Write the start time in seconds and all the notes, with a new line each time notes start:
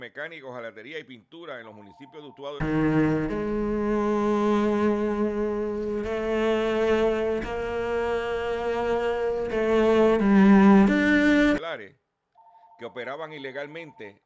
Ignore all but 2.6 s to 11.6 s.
2.60 D#3
3.29 G#3
6.04 A3
7.43 A#3
9.51 A3
10.20 G3
10.87 D4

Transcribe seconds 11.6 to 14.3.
y Lares que operaban ilegalmente